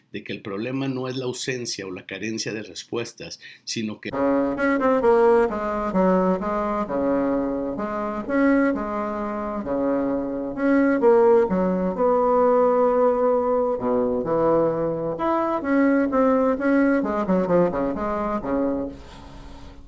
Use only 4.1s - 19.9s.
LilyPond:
\new Staff \with { instrumentName = "bassoon" } { \time 4/4 \tempo 4 = 130 cis4 cis'8 c'8 ais4 gis4 | fis4 gis4 cis2 | gis4 cis'4 gis2 | cis2 cis'4 ais4 |
fis4 b2.~ | b4 b,4 e2 | e'4 cis'4 c'4 cis'4 | gis8 fis8 f8 cis8 gis4 cis4 | }